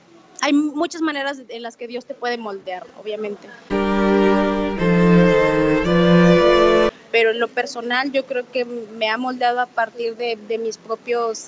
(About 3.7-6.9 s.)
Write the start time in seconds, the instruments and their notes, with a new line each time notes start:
3.70 cello G3, viola D4, violin G4 A#4
4.76 cello F3, viola D#4, violin A4 C5
5.30 cello D#3
5.83 cello F3, viola F4, violin B4 D5
6.38 cello A3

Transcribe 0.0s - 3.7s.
hay muchas maneras en las que Dios te puede moldear, obviamente,